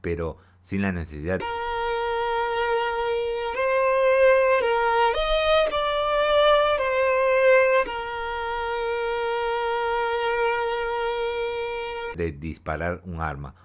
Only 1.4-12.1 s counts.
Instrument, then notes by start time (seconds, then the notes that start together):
violin
1.40 A#4
3.54 C5
4.60 A#4
5.14 D#5
5.71 D5
6.78 C5
7.85 A#4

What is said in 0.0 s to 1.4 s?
pero sin la necesidad